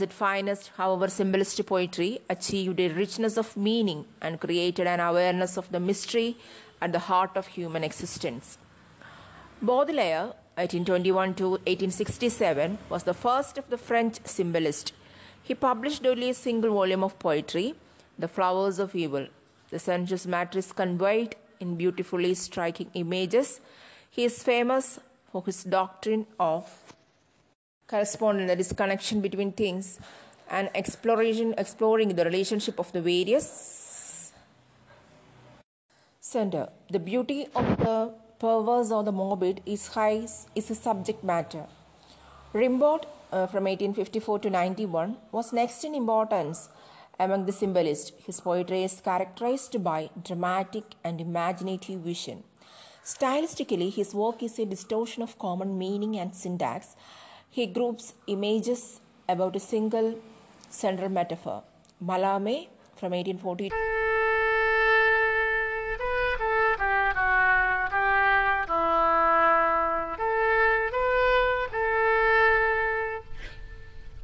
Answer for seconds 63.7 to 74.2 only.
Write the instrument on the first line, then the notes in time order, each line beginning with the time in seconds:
oboe
63.70 A4
65.99 B4
66.39 A4
66.78 G4
67.14 F#4
67.90 G4
68.67 E4
70.18 A4
70.92 B4
71.72 A4